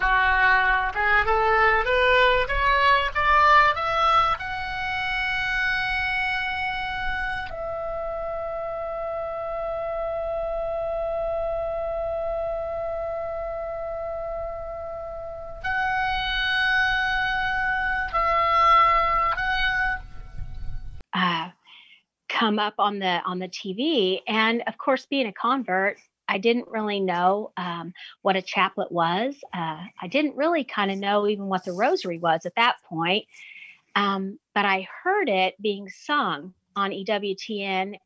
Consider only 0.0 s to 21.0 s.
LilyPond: \new Staff \with { instrumentName = "oboe" } { \time 4/4 \tempo 4 = 96 fis'4. gis'8 a'4 b'4 | cis''4 d''4 e''4 fis''4~ | fis''1 | e''1~ |
e''1~ | e''1~ | e''4 fis''2.~ | fis''4 e''2 fis''4 | }